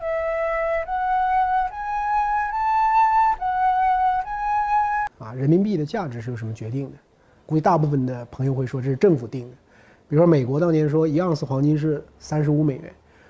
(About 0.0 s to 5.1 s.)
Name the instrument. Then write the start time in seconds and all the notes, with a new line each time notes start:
flute
0.00 E5
0.85 F#5
1.70 G#5
2.51 A5
3.38 F#5
4.24 G#5